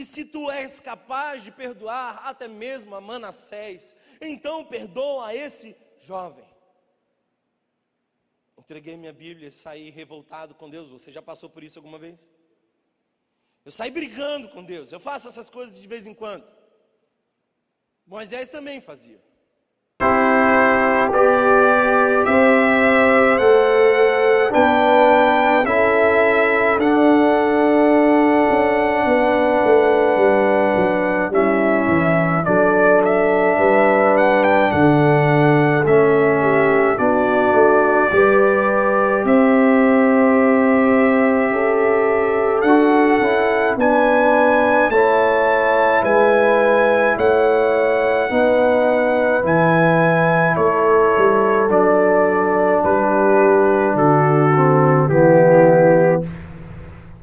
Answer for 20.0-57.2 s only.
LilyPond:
<<
  \new Staff \with { instrumentName = "trumpet" } { \time 4/4 \tempo 4 = 53 c''4 d''4 e''4 fis''4 | g''4 e''4 fis''2~ | fis''2 e''4 d''8 e''8~ | e''8 fis''16 g''16 fis''4 e''4 d''4~ |
d''4 e''2. | fis''4 gis''4 a''4 gis''4 | fis''2 gis''4 cis''4 | d''4 b'4 a'4 g'4 | }
  \new Staff \with { instrumentName = "horn" } { \time 4/4 g'2 c''2 | b'4 a'2. | b'2 e'4 a'4 | b'4 a'4. g'8 fis'4 |
b'4 c''2 a'4~ | a'4 b'4 cis''4 b'4 | cis''4 b'2 a'4~ | a'4 g'4 fis'4 e'4 | }
  \new Staff \with { instrumentName = "trombone" } { \time 4/4 e'4 g'2 a'4 | d'4 e'4 d'2~ | d'2 cis'4 d'4~ | d'2 cis'4 d'4 |
g'1 | fis'8 e'8 d'4 e'2~ | e'4 dis'4 e'2 | d'2~ d'8 c'8 b4 | }
  \new Staff \with { instrumentName = "tuba" } { \time 4/4 c'4 b4 c'4 a4 | b4 cis'4 d'4. cis'8 | b8 a8 g8 fis8 g8 e8 fis4 | g4 d4 a4 b8 a8 |
g4 c'2 cis'4 | d'8 cis'8 b4 a4 gis4 | a4 b4 e4 a8 g8 | fis4 g4 d4 e4 | }
>>